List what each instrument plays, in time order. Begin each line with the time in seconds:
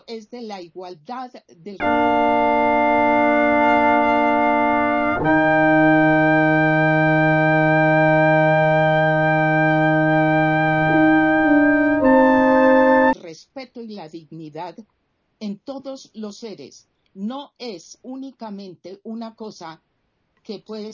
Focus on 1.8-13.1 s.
1.80 tuba A#3, trombone D4, horn A#4, trumpet F5
5.19 tuba D#3, trombone D#4, trumpet G5
10.89 tuba D#4
11.43 tuba D4
12.00 tuba C4, horn C5, trumpet A5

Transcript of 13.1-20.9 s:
respeto y la dignidad en todos los seres. No es únicamente una cosa que puede